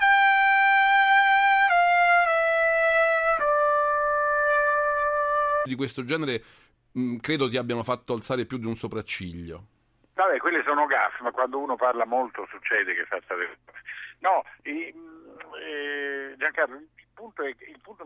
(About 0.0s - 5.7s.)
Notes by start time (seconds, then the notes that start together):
0.00 G5
1.69 F5
2.26 E5
3.40 D5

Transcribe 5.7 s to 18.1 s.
di questo genere, mh, mm, credo ti abbiano fatto alzare più di un sopracciglio. Vabbè, quelli sono gaff, ma quando uno parla molto succede che faccia delle. No, eh, Giancarlo, il punto, è, il punto,